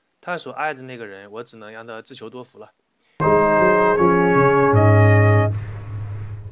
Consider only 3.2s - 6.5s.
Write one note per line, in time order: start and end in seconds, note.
3.20 3.58 G#3
3.20 3.97 D#4
3.20 5.51 G#4
3.20 3.97 C5
3.58 3.97 F#3
3.97 4.34 F3
3.97 5.51 C#4
3.97 4.74 C#5
4.34 4.72 C#3
4.72 5.49 G#2
4.72 5.51 D#5